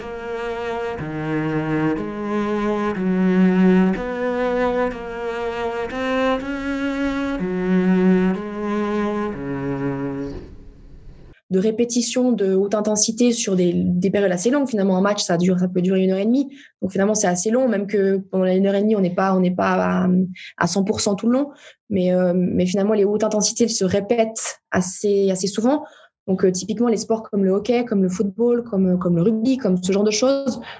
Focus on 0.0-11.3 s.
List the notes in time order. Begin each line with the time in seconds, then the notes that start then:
0.00 A#3
0.99 D#3
1.97 G#3
2.95 F#3
3.96 B3
4.91 A#3
5.91 C4
6.41 C#4
7.39 F#3
8.35 G#3
9.34 C#3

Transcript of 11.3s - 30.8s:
de répétition de haute intensité sur des, des, périodes assez longues. Finalement, un match, ça dure, ça peut durer une heure et demie. Donc finalement, c'est assez long, même que pendant une heure et demie, on n'est pas, on n'est pas à, à 100% tout le long. Mais, euh, mais finalement, les hautes intensités, elles se répètent assez, assez souvent. Donc euh, typiquement, les sports comme le hockey, comme le football, comme, comme le rugby, comme ce genre de choses,